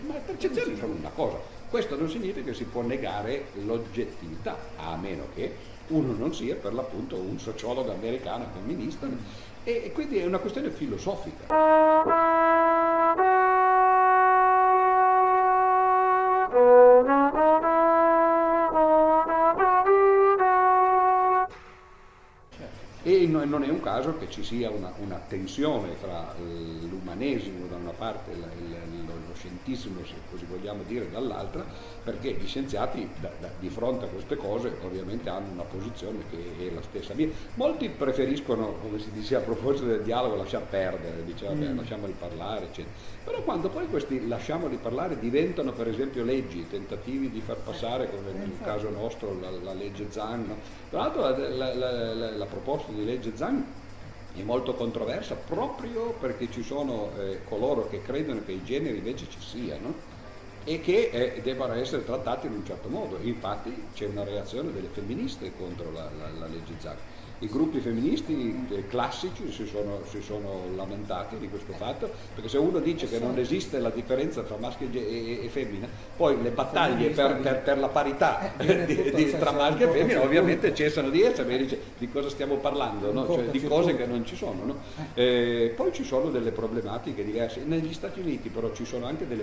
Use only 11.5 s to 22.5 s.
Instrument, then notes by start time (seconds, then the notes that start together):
trombone
11.50 D#4
12.08 E4
13.17 F#4
16.51 B3
17.05 C#4
17.35 D#4
17.61 E4
18.72 D#4
19.27 E4
19.58 F#4
19.85 G4
20.38 F#4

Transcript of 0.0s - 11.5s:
Ma percezioni sono una cosa, questo non significa che si può negare l'oggettività, a meno che uno non sia per l'appunto un sociologo americano femminista e quindi è una questione filosofica.